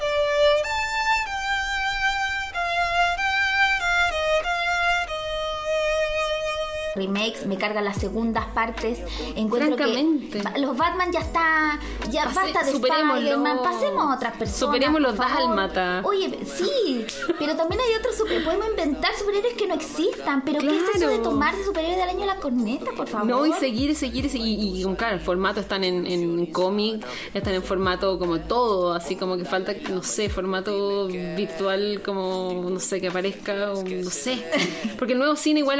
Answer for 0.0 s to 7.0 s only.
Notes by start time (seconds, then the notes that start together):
0.00 D5
0.63 A5
1.26 G5
2.53 F5
3.17 G5
3.80 F5
4.10 D#5
4.43 F5
5.07 D#5